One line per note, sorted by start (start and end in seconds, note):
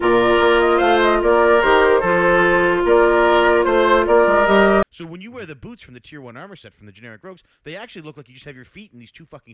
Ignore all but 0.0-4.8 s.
0.00 0.40 A#2
0.00 1.60 F4
0.00 0.77 A#4
0.00 0.60 D5
0.40 0.80 A#3
0.60 0.78 D#5
0.77 1.21 A3
0.77 1.17 C5
0.77 0.99 F5
1.02 1.22 D#5
1.22 1.62 A#3
1.22 2.00 A#4
1.22 1.61 D5
1.61 2.02 D#3
1.61 2.02 G4
1.61 2.83 C5
2.00 2.83 F3
2.00 4.46 F4
2.00 2.81 A4
2.84 3.65 A#3
2.84 3.65 A#4
2.84 3.63 D5
3.63 4.06 A3
3.63 4.04 C5
3.63 4.05 C5
4.06 4.27 A#3
4.06 4.83 A#4
4.06 4.46 D5
4.27 4.47 G#3
4.46 4.83 G3
4.46 4.83 G4
4.46 4.83 D#5